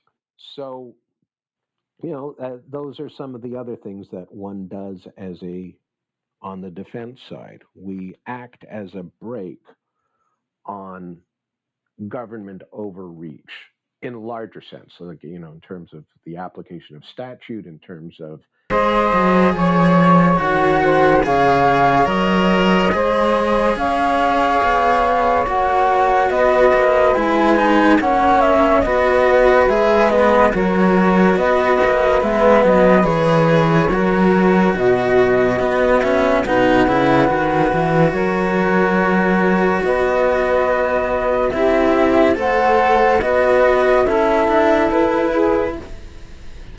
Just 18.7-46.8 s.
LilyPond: <<
  \new Staff \with { instrumentName = "flute" } { \time 4/4 \tempo 4 = 71 dis''4 cis''4 fis''4 f''4 | dis''2 f''2 | fis''4 dis''4 gis''4 fis''8 e''8 | dis''4 e''8 dis''8 cis''4 dis''4 |
e''8 dis''8 cis''2 dis''4~ | dis''8 e''8 fis''2 cis''4~ | cis''4 dis''2 e''4 | fis''4 dis''4 e''4 b'4 | }
  \new Staff \with { instrumentName = "saxophone" } { \time 4/4 c''4 cis''4. c''8 cis''4~ | cis''4 c''4 cis''2~ | cis''4 b'2 cis''4 | b'2 ais'4 b'4~ |
b'2 ais'4 fis'4~ | fis'4 b'2 ais'4~ | ais'4 b'2 g'4 | c''4 b'4 a'4. gis'8 | }
  \new Staff \with { instrumentName = "cello" } { \time 4/4 gis'2 fis'4 gis'4 | ais'4 gis'2. | fis'2 e'8 dis'8 cis'4 | fis'4 gis'8 b8 fis'2 |
b4 gis'4 fis'2 | b8 cis'8 dis'8 e'8 fis'2~ | fis'2. e'4 | a'4 fis'4 e'2 | }
  \new Staff \with { instrumentName = "cello" } { \time 4/4 gis8 fis8 f4 dis4 cis4 | fis4 gis4 cis'4 b4 | ais4 b8 ais8 gis4 ais4 | b4 gis4 fis4 b8 ais8 |
gis8 fis8 e4 fis4 b,4 | b4 b,8 cis8 dis8 e8 fis4~ | fis4 b2 c'4 | a4 b4 cis'8 d'8 e'4 | }
>>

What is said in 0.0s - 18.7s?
So, you know, uh, those are some of the other things that one does as a on the defense side. We act as a brake on government overreach in a larger sense. Like, you know, in terms of the application of statute, in terms of